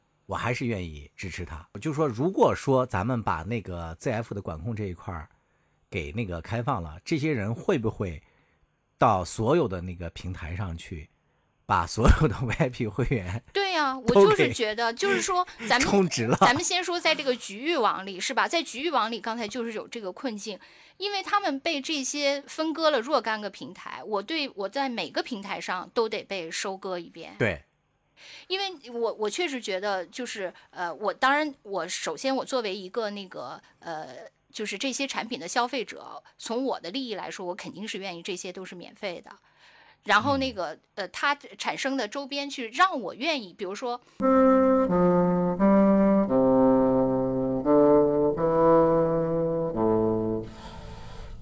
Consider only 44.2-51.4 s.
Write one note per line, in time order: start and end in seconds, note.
44.20 44.88 C4
44.88 45.57 F3
45.58 46.27 G3
46.27 47.63 C3
47.63 48.32 D3
48.36 49.73 E3
49.73 50.42 A2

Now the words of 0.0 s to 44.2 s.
我还是愿意支持他。就说如果说咱们把那个 ZF 的管控这一块 给那个开放了，这些人会不会到所有的那个平台上去？把所有的 VIP 会员 对呀，我就是觉得，就是说， 咱们充值了。咱们先说，在这个局域网里，是吧？在局域网里，刚才就是有这个困境，因为他们被这些分割了若干个平台，我对我在每个平台上都得被收割一遍。对，因为我我确实觉得，就是呃，我当然，我首先我作为一个那个呃，就是这些产品的消费者，从我的利益来说，我肯定是愿意这些都是免费的。然后那个呃，它产生的周边去让我愿意，比如说，